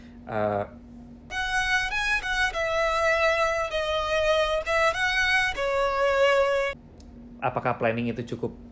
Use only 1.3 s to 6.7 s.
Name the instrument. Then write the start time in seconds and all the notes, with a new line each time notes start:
violin
1.30 F#5
1.91 G#5
2.22 F#5
2.53 E5
3.70 D#5
4.66 E5
4.93 F#5
5.55 C#5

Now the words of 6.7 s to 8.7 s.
apakah planning itu cukup